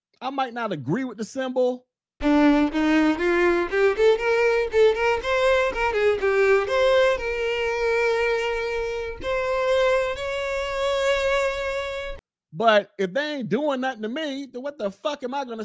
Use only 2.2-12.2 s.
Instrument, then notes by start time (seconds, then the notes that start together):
violin
2.21 D4
2.72 D#4
3.18 F4
3.70 G4
3.96 A4
4.17 A#4
4.72 A4
4.95 A#4
5.22 C5
5.73 A#4
5.93 G#4
6.20 G4
6.67 C5
7.17 A#4
9.22 C5
10.16 C#5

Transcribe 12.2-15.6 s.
but if they ain't doing nothing to me, then what the fuck am I gonna